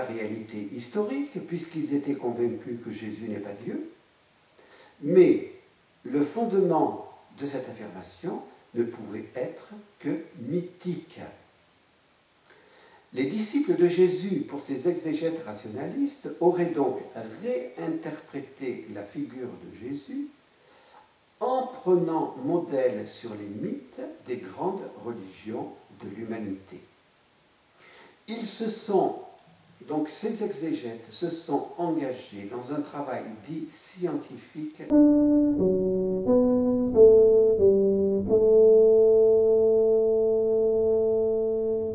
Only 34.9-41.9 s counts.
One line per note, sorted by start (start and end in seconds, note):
34.90 35.57 D4
35.58 36.25 F#3
36.25 36.93 B3
36.94 37.58 A3
37.58 38.25 G3
38.29 41.94 A3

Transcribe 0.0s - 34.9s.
réalité historique, puisqu'ils étaient convaincus que Jésus n'est pas Dieu, mais le fondement de cette affirmation ne pouvait être que mythique. Les disciples de Jésus, pour ces exégètes rationalistes, auraient donc réinterprété la figure de Jésus en prenant modèle sur les mythes des grandes religions de l'humanité. Ils se sont, donc ces exégètes se sont engagés dans un travail dit scientifique